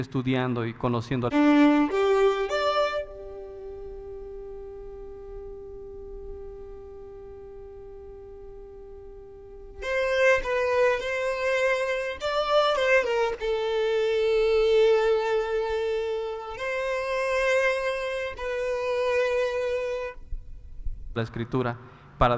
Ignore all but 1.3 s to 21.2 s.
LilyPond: \new Staff \with { instrumentName = "violin" } { \time 4/4 \tempo 4 = 102 d'4 g'4 d''4 g'4~ | g'1~ | g'1~ | g'2~ g'8 c''4 b'8~ |
b'8 c''2 d''4 c''8 | ais'8 a'2.~ a'8~ | a'2 c''2~ | c''4 b'2. | }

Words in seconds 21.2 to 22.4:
la escritura para